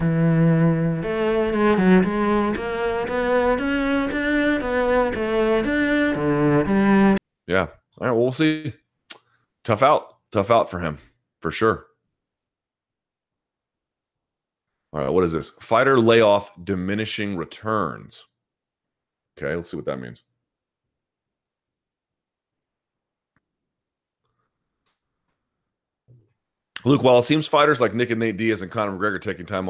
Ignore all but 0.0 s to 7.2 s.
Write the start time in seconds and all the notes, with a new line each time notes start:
0.00 E3
1.03 A3
1.53 G#3
1.77 F#3
2.03 G#3
2.56 A#3
3.08 B3
3.58 C#4
4.11 D4
4.61 B3
5.14 A3
5.64 D4
6.15 D3
6.65 G3